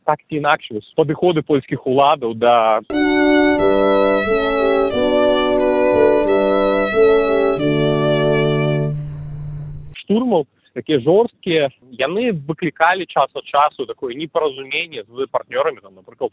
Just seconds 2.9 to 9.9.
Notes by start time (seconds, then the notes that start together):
2.90 D4 F#4 F#5
3.58 G3 B4 E5
4.24 A3 C#4 A4
4.58 G4
4.90 B3 D4 F#4 D5
5.59 B4
5.93 A3
6.24 G3 B4 E5
6.92 A3 C#4 A4
7.26 G4
7.56 D3 A3 F#4 D5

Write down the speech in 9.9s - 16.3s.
штурмаў такія жорсткія яны выклікалі час ад часу такое непаразуменне з партнёрамі там напрыклад